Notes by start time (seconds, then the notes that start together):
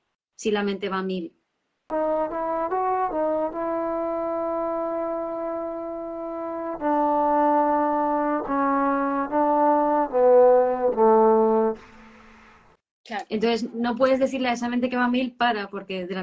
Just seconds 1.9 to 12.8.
1.90 D#4
2.30 E4
2.70 F#4
3.11 D#4
3.51 E4
6.80 D4
8.47 C#4
9.29 D4
10.10 B3
10.93 A3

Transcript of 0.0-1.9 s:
si la mente va a mil.